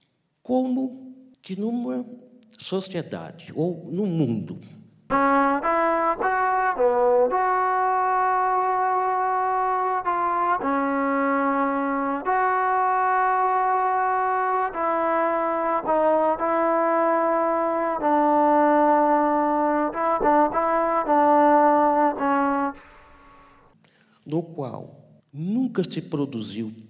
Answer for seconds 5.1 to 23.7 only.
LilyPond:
\new Staff \with { instrumentName = "trombone" } { \time 4/4 \tempo 4 = 109 cis'4 e'4 fis'4 b4 | fis'1~ | fis'4 f'4 cis'2~ | cis'4 fis'2.~ |
fis'4. e'2 dis'8~ | dis'8 e'2. d'8~ | d'2. e'8 d'8 | e'4 d'2 cis'4 | }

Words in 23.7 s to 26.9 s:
no qual nunca se produziu